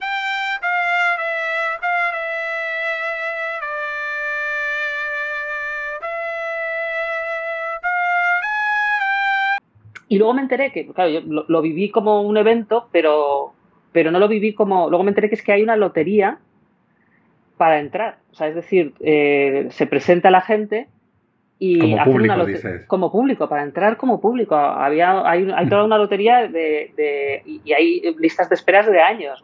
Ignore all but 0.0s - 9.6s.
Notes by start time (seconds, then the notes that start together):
0.01 G5
0.61 F5
1.17 E5
1.82 F5
2.12 E5
3.60 D5
6.01 E5
7.82 F5
8.42 G#5
8.99 G5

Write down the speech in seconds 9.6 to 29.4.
Y luego me enteré que, claro, yo lo, viví como un evento, pero, pero no lo viví como. Luego me enteré que es que hay una lotería para entrar. O sea, es decir, eh, se presenta la gente y como público, una dices. como público, para entrar como público. Había, hay, hay toda una lotería de, de- y hay listas de esperas de años,